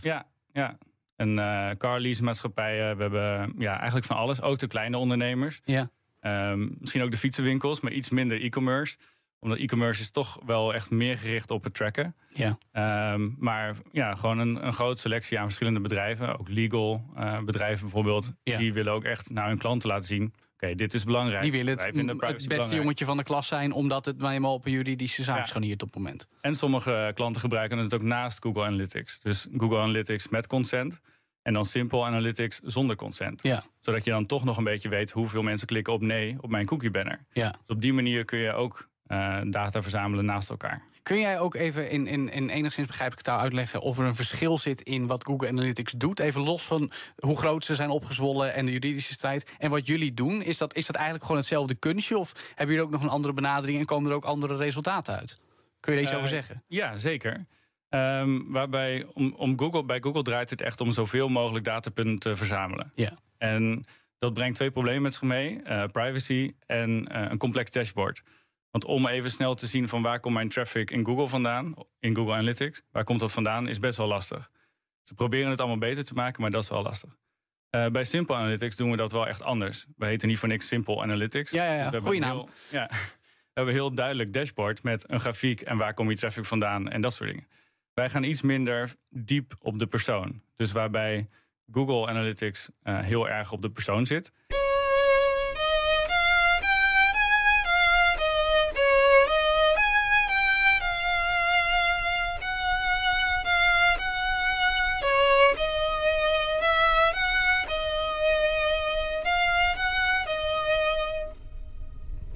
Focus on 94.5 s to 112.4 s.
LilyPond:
\new Staff \with { instrumentName = "violin" } { \time 4/4 \tempo 4 = 114 cis''2 dis''4 f''4 | g''4 gis''4 f''4 dis''4 | cis''4 dis''4 gis''4 g''4 | f''2. fis''4~ |
fis''4 f''4 fis''2 | cis''4 dis''2 e''4 | fis''4 dis''2. | f''4 fis''4 dis''2 | }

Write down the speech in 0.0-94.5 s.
ja, ja, een eh car lease maatschappijen. We hebben ja, eigenlijk van alles. Ook de kleine ondernemers. Ja. Ehm, misschien ook de fietsenwinkels, maar iets minder e-commerce. Omdat e-commerce is toch wel echt meer gericht op het tracken. ja. Ehm, maar ja, gewoon een, een grote selectie aan verschillende bedrijven. Ook legal eh, bedrijven bijvoorbeeld. Ja. Die willen ook echt naar hun klanten laten zien. Oké, dit is belangrijk. Die willen het, beste belangrijk. jongetje van de klas zijn, omdat het nou eenmaal op een juridische zaak is genieerd op het moment. En sommige klanten gebruiken het ook naast Google Analytics. Dus Google Analytics met consent. En dan Simple Analytics zonder consent. Ja. Zodat je dan toch nog een beetje weet hoeveel mensen klikken op nee op mijn cookie banner. Ja. Dus op die manier kun je ook eh, data verzamelen naast elkaar. Kun jij ook even in, in, in enigszins begrijpelijke taal uitleggen of er een verschil zit in wat Google Analytics doet? Even los van hoe groot ze zijn opgezwollen en de juridische strijd. En wat jullie doen, is dat, is dat eigenlijk gewoon hetzelfde kunstje? Of hebben jullie ook nog een andere benadering en komen er ook andere resultaten uit? Kun je er iets Eh, over zeggen? Ja, zeker. Ehm, waarbij om, om Google, bij Google draait het echt om zoveel mogelijk datapunten te verzamelen. Ja. En dat brengt twee problemen met zich mee: eh, privacy en eh, een complex dashboard. Want om even snel te zien van waar komt mijn traffic in Google vandaan, in Google Analytics, waar komt dat vandaan, is best wel lastig. Ze proberen het allemaal beter te maken, maar dat is wel lastig. Eh, bij Simple Analytics doen we dat wel echt anders. We heten niet voor niks Simple Analytics. Ja, ja, ja. we hebben Goeie een naam. heel- ja, we hebben een heel duidelijk dashboard met een grafiek en waar komt je traffic vandaan en dat soort dingen. Wij gaan iets minder diep op de persoon. Dus waarbij Google Analytics eh, heel erg op de persoon zit,